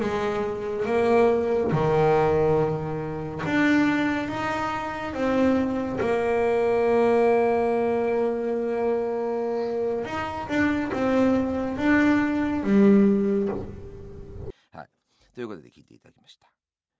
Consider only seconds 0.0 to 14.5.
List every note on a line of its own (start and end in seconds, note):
0.00 0.85 G#3
0.85 1.71 A#3
1.71 3.42 D#3
3.45 4.28 D4
4.28 5.13 D#4
5.13 5.99 C4
6.00 10.04 A#3
10.04 10.47 D#4
10.48 10.91 D4
10.92 11.77 C4
11.77 12.63 D4
12.63 13.48 G3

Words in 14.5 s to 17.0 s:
はい。ということで聞いていただきました。